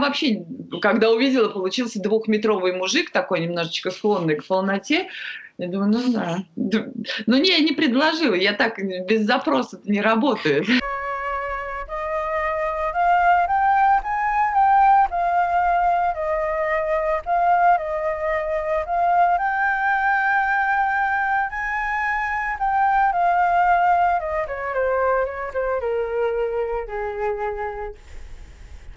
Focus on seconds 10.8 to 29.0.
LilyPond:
\new Staff \with { instrumentName = "flute" } { \time 4/4 \tempo 4 = 112 cis''2 dis''2 | f''4 g''4 gis''4 g''4 | f''2 dis''2 | f''4 dis''2 f''4 |
g''1 | gis''2 g''4 f''4~ | f''4 dis''8 cis''8 c''4 cis''8 c''8 | ais'2 gis'2 | }